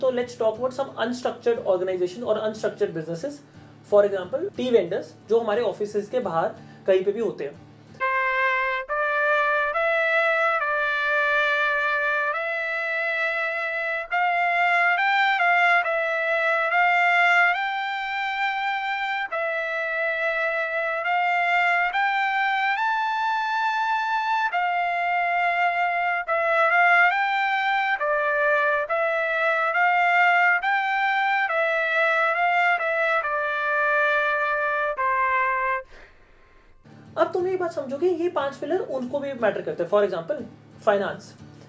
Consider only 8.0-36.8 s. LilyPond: \new Staff \with { instrumentName = "trumpet" } { \time 4/4 \tempo 4 = 69 c''4 d''4 e''4 d''4~ | d''4 e''2 f''4 | g''8 f''8 e''4 f''4 g''4~ | g''4 e''2 f''4 |
g''4 a''2 f''4~ | f''4 e''8 f''8 g''4 d''4 | e''4 f''4 g''4 e''4 | f''8 e''8 d''2 c''4 | }